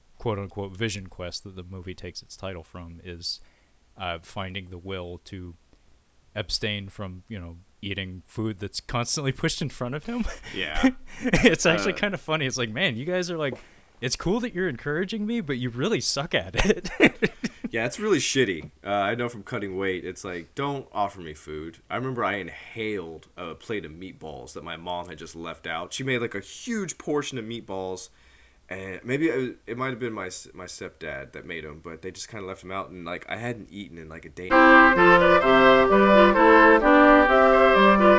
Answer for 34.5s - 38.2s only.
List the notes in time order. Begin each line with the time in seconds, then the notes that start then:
34.50 C4 E4 G4 C5
34.94 F3 F4 A4
35.19 B4 D5
35.40 C3 G4 C5 E5
35.88 G3 B4 D5
36.13 F4
36.33 A3 E4 A4 C5
36.80 B3 D4 G4 D5
37.27 C4 G4 E5
37.52 C5
37.74 G3 D5
37.97 F4 B4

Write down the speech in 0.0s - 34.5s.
quote unquote vision quest that the movie takes its title from is uh, finding the will to abstain from you know eating food that's constantly pushed in front of him. Yeah. it's actually Uh, kind of funny. It's like, man, you guys are like, it's cool that you're encouraging me, but you really suck at it. Yeah, it's really shitty. Uh, I know from cutting weight, it's like, don't offer me food. I remember I inhaled a plate of meatballs that my mom had just left out. She made like a huge portion of meatballs, and maybe it, it might have been my my stepdad that made them, but they just kind of left them out, and like I hadn't eaten in like a day